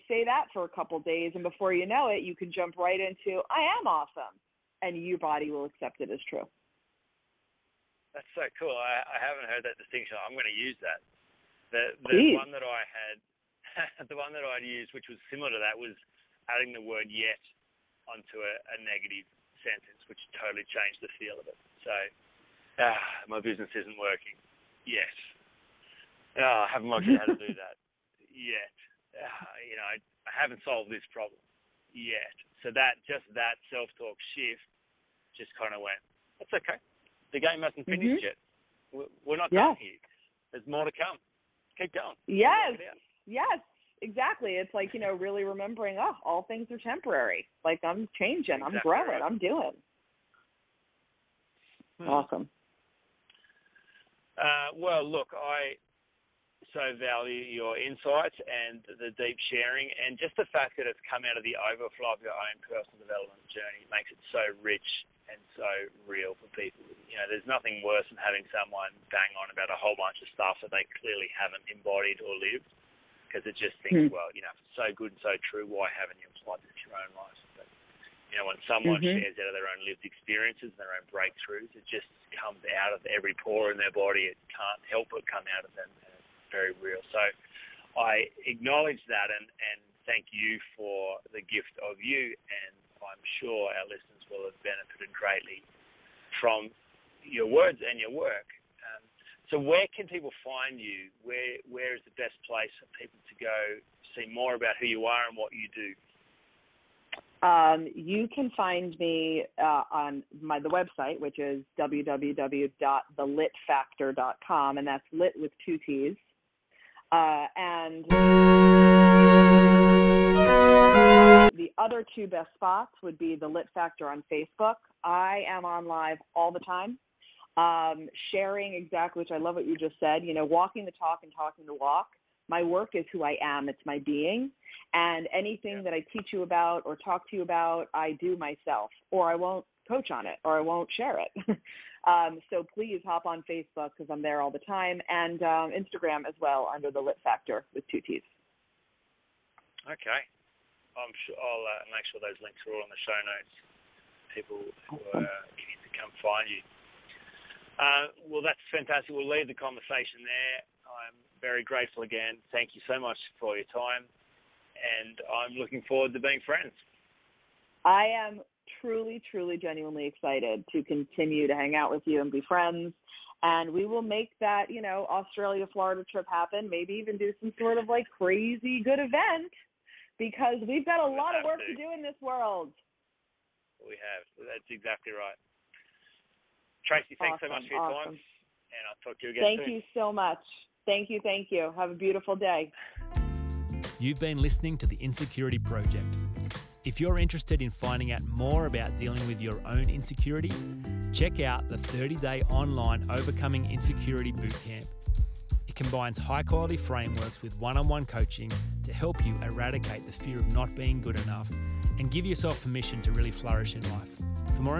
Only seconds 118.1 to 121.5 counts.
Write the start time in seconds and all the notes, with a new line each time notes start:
118.10 F#3 F#4 A#4 C#5
120.35 D#5
120.45 B3 B4
120.92 G#3 G#4 F5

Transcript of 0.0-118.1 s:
say that for a couple of days, and before you know it, you can jump right into, I am awesome. And your body will accept it as true. That's so cool. I, I haven't heard that distinction. I'm going to use that. The the one that I had, the one that I'd used, which was similar to that, was adding the word yet onto a, a negative sentence, which totally changed the feel of it. So, ah, my business isn't working Yes. Oh, I haven't worked out how to do that yet. Uh, you know, I, I haven't solved this problem yet. So that just that self-talk shift just kind of went. That's okay. The game hasn't finished mm-hmm. yet. We're, we're not done here. There's more to come. Keep going. Yes. Yes. Exactly. It's like, you know, really remembering, oh, all things are temporary. Like I'm changing, exactly I'm growing, right. I'm doing. Hmm. Awesome. Uh, well, look, I so value your insights and the deep sharing, and just the fact that it's come out of the overflow of your own personal development journey makes it so rich and so real for people. You know, there's nothing worse than having someone bang on about a whole bunch of stuff that they clearly haven't embodied or lived, because it just thinks, mm. well, you know, if it's so good and so true, why haven't you applied this to your own life? But you know, when someone mm-hmm. shares out of their own lived experiences and their own breakthroughs, it just comes out of every pore in their body. It can't help but come out of them and it's very real. So I acknowledge that and, and thank you for the gift of you, and I'm sure our listeners will have benefited greatly from your words and your work. So where can people find you? Where where is the best place for people to go see more about who you are and what you do? Um, you can find me uh, on my the website, which is www.thelittfactor.com, and that's Litt with two T's. Uh, and